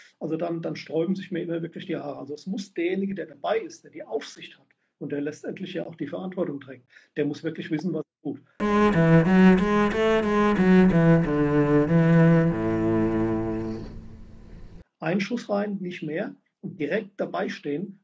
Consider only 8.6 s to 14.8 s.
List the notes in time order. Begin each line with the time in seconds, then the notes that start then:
8.60 G#3
8.94 E3
9.25 F#3
9.58 G#3
9.92 A3
10.23 G#3
10.57 F#3
10.91 E3
11.25 D3
11.87 E3
12.51 A2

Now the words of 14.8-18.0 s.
Ein Schuss rein, nicht mehr und direkt dabei stehen.